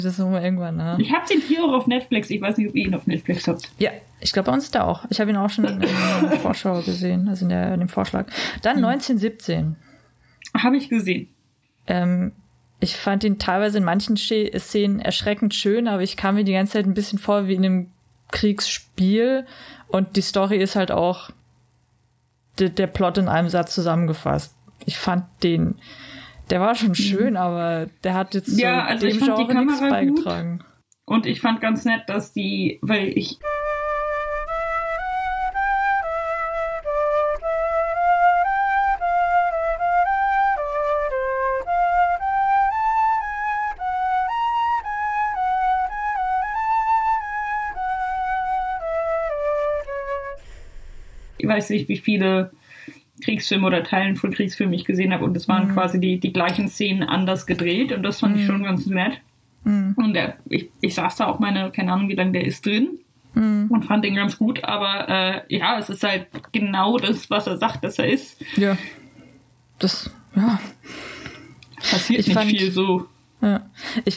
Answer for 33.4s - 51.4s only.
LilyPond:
\new Staff \with { instrumentName = "flute" } { \time 4/4 \tempo 4 = 113 d''2 e''4 fis''4 | g''4 e''4. d''4 e''8~ | e''8 f''4 g''4 f''4 e''8 | f''8 g''4 d''4 c''4 f''8~ |
f''8 g''4 a''4 gis''4 fis''8~ | fis''8 ais''4 gis''4 fis''4 gis''8 | fis''8 gis''16 a''4~ a''16 gis''4 fis''4~ | fis''4 e''4 d''4 cis''4 | }